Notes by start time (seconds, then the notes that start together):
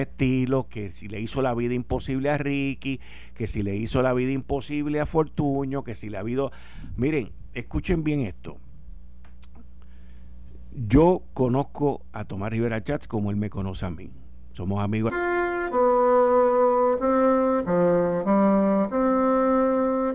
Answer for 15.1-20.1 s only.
15.10 F4
15.71 B3
16.99 C4
17.65 F3
18.24 G3
18.90 C4